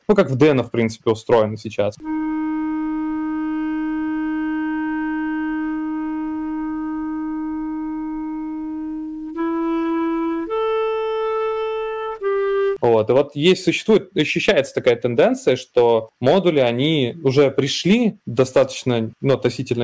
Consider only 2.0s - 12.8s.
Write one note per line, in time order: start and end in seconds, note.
2.00 9.34 D#4
9.34 10.47 E4
10.47 12.17 A4
12.20 12.77 G4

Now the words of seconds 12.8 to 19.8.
Вот. И вот есть, существует, ощущается такая тенденция, что модули, они уже пришли достаточно, ну, относительно